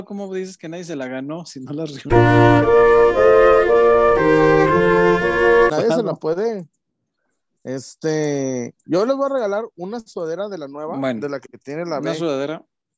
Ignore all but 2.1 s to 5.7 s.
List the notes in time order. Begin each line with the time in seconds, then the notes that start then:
2.10 A#2 D4 F4 A#4
2.61 A#3 F4 A#4 D5
3.13 A3 C5 D#5
3.65 A#3 A#4 D5
4.16 D#3 G4 C5
4.68 F3 F4 A4
5.19 A#3 A#4 C#5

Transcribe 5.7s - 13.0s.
Nadie se la puede. Este, yo les voy a regalar una sudadera de la nueva, de la que tiene la Una sudadera